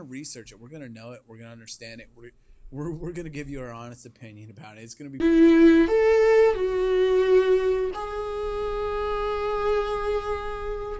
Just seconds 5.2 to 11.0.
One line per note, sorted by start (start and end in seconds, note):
5.20 5.88 E4
5.88 6.54 A4
6.54 7.91 F#4
7.94 10.99 G#4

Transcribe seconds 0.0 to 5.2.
research it. We're gonna know it. We're gonna understand it. We're we're, we're gonna give you our honest opinion about it. It's gonna be